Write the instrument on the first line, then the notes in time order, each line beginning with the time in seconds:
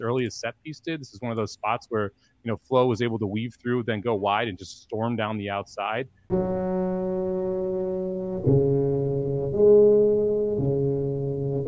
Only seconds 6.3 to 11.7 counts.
tuba
6.30 F#3
8.46 C#3
9.52 G#3
10.58 C#3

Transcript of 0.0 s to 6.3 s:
early as set piece did. This is one of those spots where you know Flo was able to weave through, then go wide and just storm down the outside.